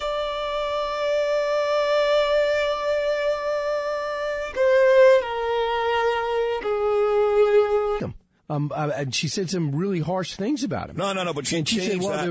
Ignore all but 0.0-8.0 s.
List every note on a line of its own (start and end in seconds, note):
0.00 4.53 D5
4.55 5.22 C5
5.22 6.61 A#4
6.62 8.00 G#4